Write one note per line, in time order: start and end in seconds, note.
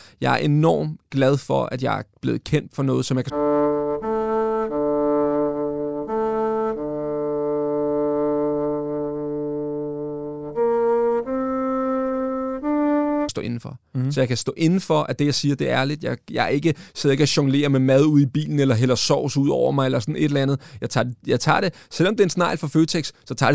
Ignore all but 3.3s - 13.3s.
3.30 3.97 D3
4.01 4.68 A3
4.68 6.06 D3
6.06 6.74 A3
6.74 10.54 D3
10.54 11.23 A#3
11.24 12.61 C4
12.61 13.29 D4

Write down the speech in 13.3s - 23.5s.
stå inden for. Mhm. Mm. Så jeg kan stå inden for, at det, jeg siger, det er ærligt. Jeg, jeg er ikke, sidder ikke og jonglerer med mad ude i bilen, eller hælder sovs ud over mig, eller sådan et eller andet. Jeg tager, jeg tager det, selvom det er en snegl fra Føtex, så tager jeg